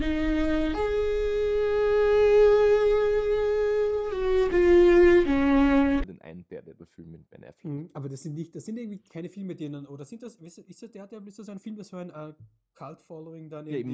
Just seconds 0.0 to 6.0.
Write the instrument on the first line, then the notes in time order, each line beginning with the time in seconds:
viola
0.00 D#4
0.74 G#4
4.11 F#4
4.51 F4
5.25 C#4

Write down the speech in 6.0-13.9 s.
den einen Daredevil-Film mit Ben Affleck. Mhm, aber das sind nicht, das sind irgendwie keine Filme, denen, oder sind das, ist ist das der, der ist das ein Film, der so ein äh, Cult-Following dann Ja, eben